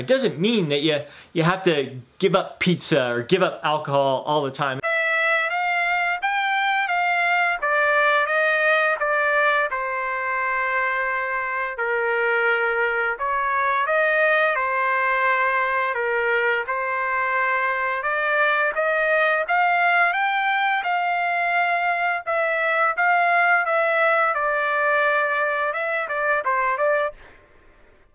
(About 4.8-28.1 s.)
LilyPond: \new Staff \with { instrumentName = "trumpet" } { \time 4/4 \tempo 4 = 86 e''4 f''4 g''4 f''4 | d''4 dis''4 d''4 c''4~ | c''2 ais'2 | cis''4 dis''4 c''2 |
ais'4 c''2 d''4 | dis''4 f''4 g''4 f''4~ | f''4 e''4 f''4 e''4 | d''2 e''8 d''8 c''8 d''8 | }